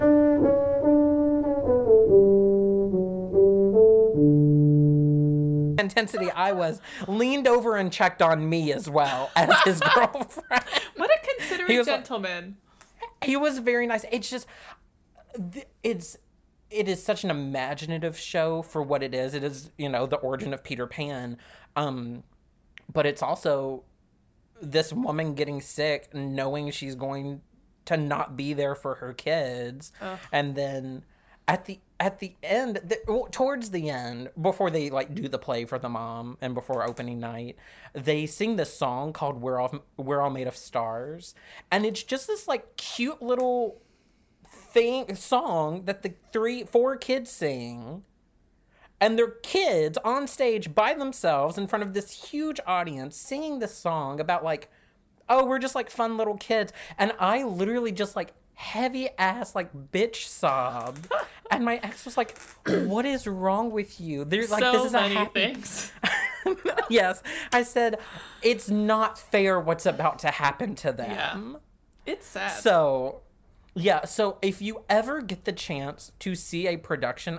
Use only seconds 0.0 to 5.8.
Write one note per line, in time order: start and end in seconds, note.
0.00 0.41 D4
0.43 0.82 C#4
0.82 1.43 D4
1.43 1.63 C#4
1.66 1.85 B3
1.85 2.06 A3
2.08 2.91 G3
2.91 3.32 F#3
3.33 3.72 G3
3.72 4.14 A3
4.14 5.78 D3